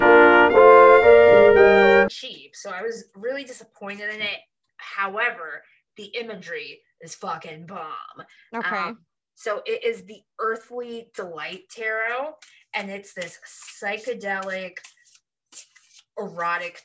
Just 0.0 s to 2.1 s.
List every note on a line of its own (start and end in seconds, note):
0.00 0.53 A#3
0.00 0.52 D4
0.00 0.51 F4
0.00 0.49 A#4
0.49 1.03 A3
0.49 1.02 C5
0.49 1.53 F5
0.56 1.02 F4
1.02 1.29 A#3
1.02 2.06 A#4
1.02 1.55 D5
1.31 1.54 G#3
1.54 2.06 G3
1.54 1.81 D#5
1.54 2.07 G5
1.81 2.07 C#5